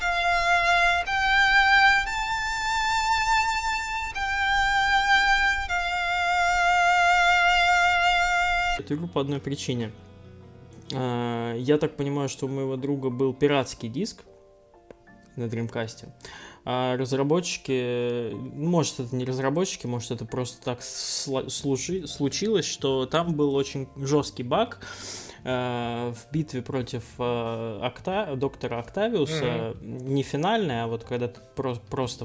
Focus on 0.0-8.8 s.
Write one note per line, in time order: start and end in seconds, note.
0.00 1.03 F5
1.06 2.05 G5
2.05 4.12 A5
4.14 5.68 G5
5.68 8.78 F5